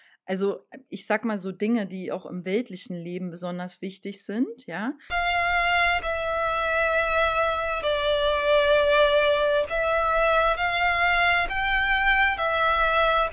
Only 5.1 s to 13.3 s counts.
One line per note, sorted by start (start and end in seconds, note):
5.10 6.01 F5
6.02 7.82 E5
7.82 9.64 D5
9.69 10.56 E5
10.56 11.47 F5
11.49 12.37 G5
12.37 13.28 E5